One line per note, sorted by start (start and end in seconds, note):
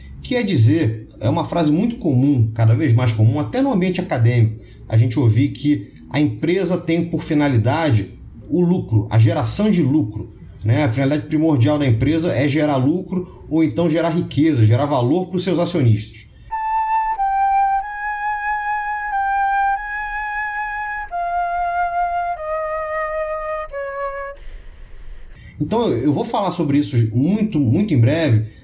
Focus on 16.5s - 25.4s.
16.50 17.15 A5
17.16 17.81 G5
17.81 19.11 G#5
19.11 19.75 G5
19.75 21.06 G#5
21.10 22.36 F5
22.36 23.67 D#5
23.70 24.36 C#5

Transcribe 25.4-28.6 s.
Então eu vou falar sobre isso muito, muito em breve,